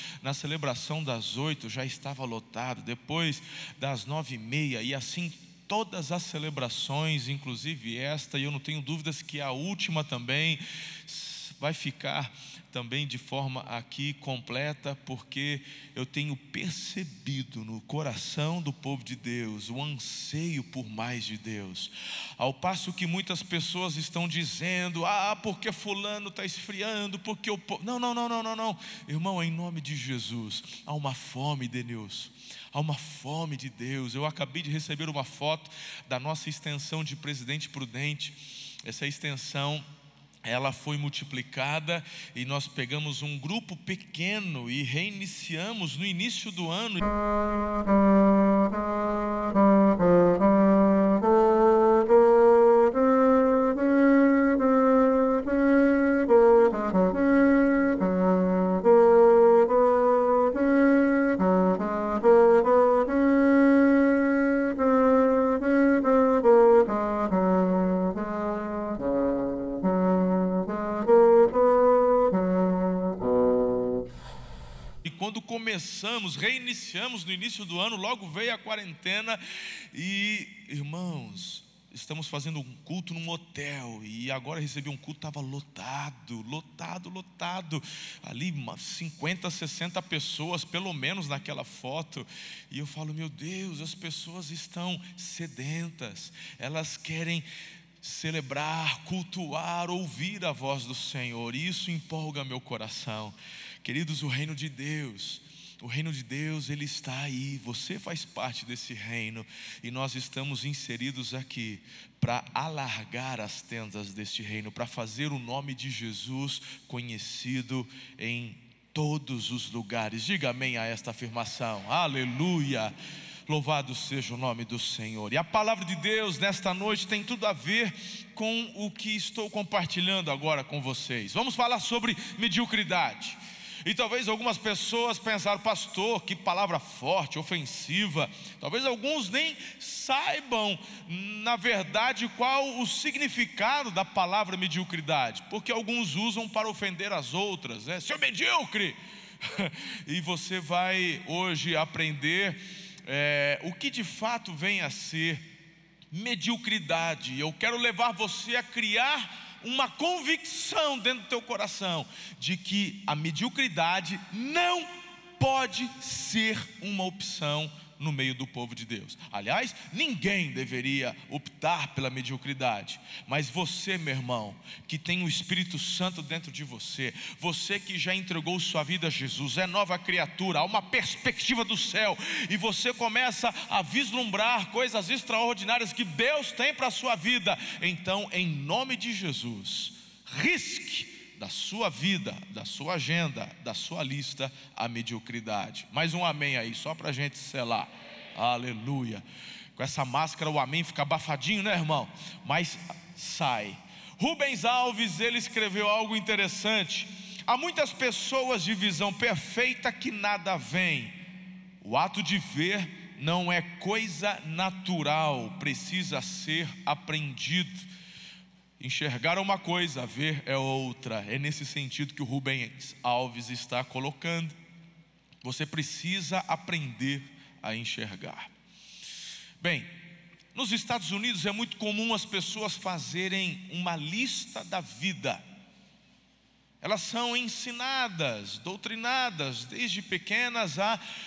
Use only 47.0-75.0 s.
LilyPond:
\new Staff \with { instrumentName = "bassoon" } { \time 4/4 \tempo 4 = 71 gis4 g4 gis4 g8 f8 | g4 a4 ais4 c'4 | cis'4 c'4 cis'4 ais8 gis16 fis16 | cis'4 fis4 ais4 b4 |
cis'4 fis8 gis8 ais8 b8 cis'4~ | cis'4 c'4 cis'8 c'8 ais8 gis8 | fis4 gis4 cis4 fis4 | gis8 ais8 b4 fis4 b,4 | }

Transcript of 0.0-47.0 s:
na celebração das oito já estava lotado, depois das nove e meia, e assim todas as celebrações, inclusive esta, e eu não tenho dúvidas que a última também vai ficar também de forma aqui completa, porque eu tenho percebido no coração do povo de Deus o anseio por mais de Deus. Ao passo que muitas pessoas estão dizendo: ah, porque Fulano está esfriando, porque o povo. Não, não, não, não, não, não. Irmão, em nome de Jesus, há uma fome, Denilson há uma fome de Deus. Eu acabei de receber uma foto da nossa extensão de Presidente Prudente. Essa extensão ela foi multiplicada e nós pegamos um grupo pequeno e reiniciamos no início do ano.